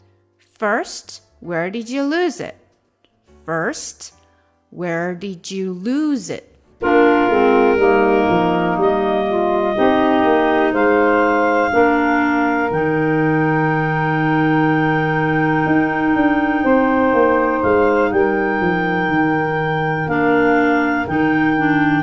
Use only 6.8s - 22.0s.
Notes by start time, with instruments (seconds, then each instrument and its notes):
6.81 tuba A#3, clarinet D4 A#4, saxophone F4
7.29 tuba G#3, clarinet C4
7.75 tuba G3, clarinet A#3, saxophone D#4
8.29 tuba F3
8.77 tuba G3, clarinet D#5
9.26 saxophone F4
9.74 tuba C4, clarinet D#4, saxophone G4
10.24 tuba A#3
10.72 tuba G#3, saxophone C5, clarinet F5
11.71 tuba A#3, clarinet D4, saxophone A#4
12.71 tuba D#3, clarinet D#4 G5
15.65 tuba D#4
16.15 tuba D4
16.63 tuba C4, saxophone C5
17.13 tuba A#3
17.62 tuba G#3, clarinet F5
18.10 tuba G3, saxophone A#4, clarinet G5
18.60 tuba F3
19.08 tuba D#3
20.07 tuba A#3, clarinet D4 F5
21.07 tuba D#3, clarinet D#4 G5
21.57 clarinet D4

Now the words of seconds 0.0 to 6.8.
First, where did you lose it? First, where did you lose it?